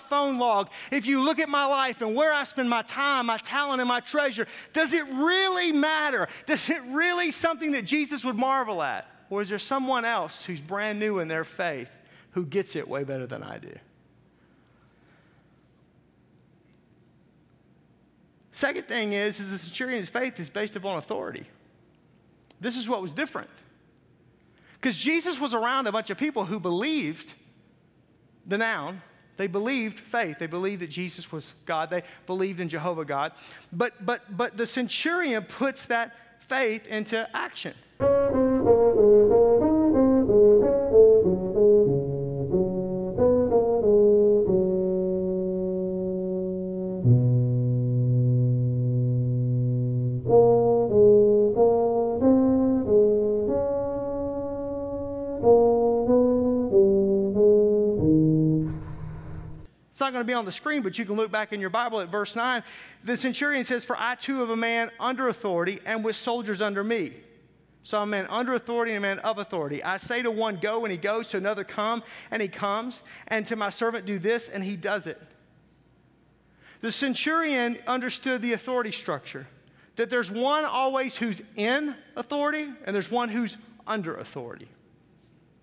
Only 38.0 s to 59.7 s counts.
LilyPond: \new Staff \with { instrumentName = "tuba" } { \time 4/4 \tempo 4 = 93 cis'8 c'8 ais8 gis8 ais8 dis'8 c'8 gis8 | cis'8 a8 fis8 gis8 cis4 fis4 | b8 ais8 gis4 fis2~ | fis2 b,2~ |
b,2. ais4 | gis4 ais4 c'4 gis4 | cis'2. ais4 | b4 g4 gis4 dis4 | }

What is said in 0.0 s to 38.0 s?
phone log, if you look at my life and where I spend my time, my talent, and my treasure, does it really matter? Does it really something that Jesus would marvel at? Or is there someone else who's brand new in their faith who gets it way better than I do? Second thing is, is the centurion's faith is based upon authority. This is what was different. Because Jesus was around a bunch of people who believed the noun. They believed faith. They believed that Jesus was God. They believed in Jehovah God. But, but, but the centurion puts that faith into action.